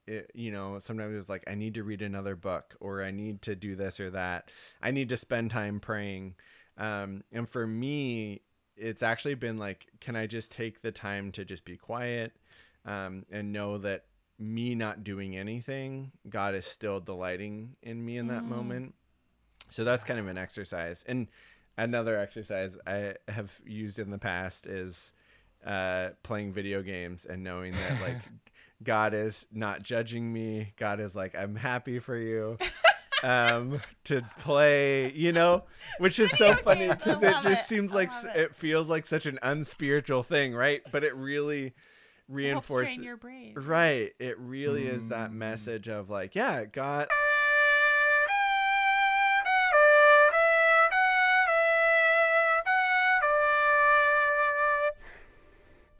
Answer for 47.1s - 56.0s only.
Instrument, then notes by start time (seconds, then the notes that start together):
trumpet
47.10 D5
48.27 G5
49.45 F#5
49.72 D5
50.31 E5
50.90 F#5
51.47 E5
52.65 F#5
53.21 D5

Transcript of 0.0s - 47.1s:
it, you know, sometimes it's like, I need to read another book or I need to do this or that. I need to spend time praying. Um, and for me, it's actually been like, can I just take the time to just be quiet um, and know that me not doing anything, God is still delighting in me in that moment. So that's kind of an exercise. And another exercise I have used in the past is uh, playing video games and knowing that like God is not judging me. God is like, I'm happy for you. um to play you know which is so funny because it just it. seems I like it. it feels like such an unspiritual thing right but it really reinforces train your brain. Right. It really is that Mm. message of like, yeah, God,